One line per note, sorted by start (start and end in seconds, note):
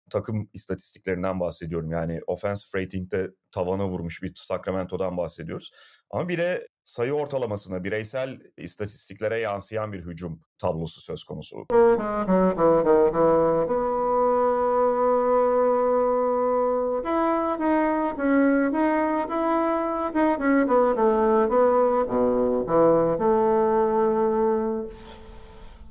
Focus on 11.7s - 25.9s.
11.70 11.97 A#3
11.97 12.25 G#3
12.26 12.54 F#3
12.55 12.83 E3
12.83 13.11 D#3
13.11 13.66 E3
13.66 17.03 B3
17.03 17.58 E4
17.58 18.14 D#4
18.16 18.71 C#4
18.71 19.27 D#4
19.28 20.12 E4
20.13 20.38 D#4
20.38 20.66 C#4
20.67 20.95 B3
20.95 21.48 A3
21.48 22.04 B3
22.07 22.63 B2
22.66 23.18 E3
23.18 24.86 A3